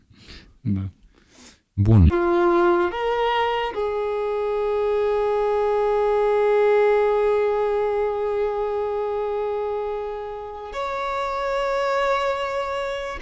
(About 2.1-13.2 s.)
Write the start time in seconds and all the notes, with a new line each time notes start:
2.10 F4
2.91 A#4
3.74 G#4
10.72 C#5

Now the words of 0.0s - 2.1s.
Da. Bun.